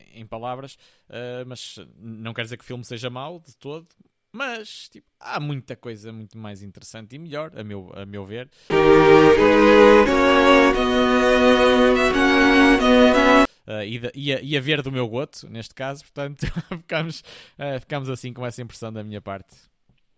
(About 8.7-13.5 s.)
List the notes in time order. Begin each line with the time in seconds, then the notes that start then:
8.70 D#3 D#4 G4 A#4
9.36 G#3 G#4 B4
10.04 A#3 C#4 F#4 C#5
10.74 B3 D#5
11.95 E5
12.11 A#3 C#4 F#5
12.78 B3 D#5
13.13 C#4 E5